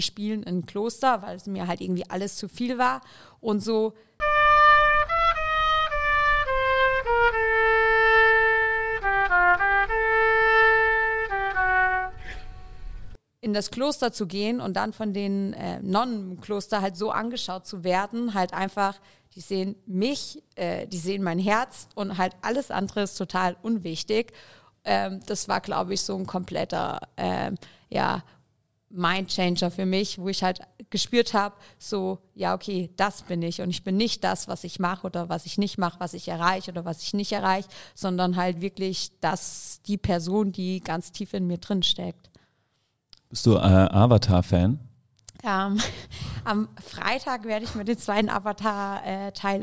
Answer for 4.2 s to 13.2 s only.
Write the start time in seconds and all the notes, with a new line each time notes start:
4.20 D5
5.08 E5
5.34 D#5
5.90 D5
6.46 C5
7.05 A#4
7.31 A4
9.01 G4
9.29 F4
9.58 G4
9.88 A4
11.29 G4
11.54 F#4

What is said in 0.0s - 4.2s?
Spielen in ein Kloster, weil es mir halt irgendwie alles zu viel war. Und so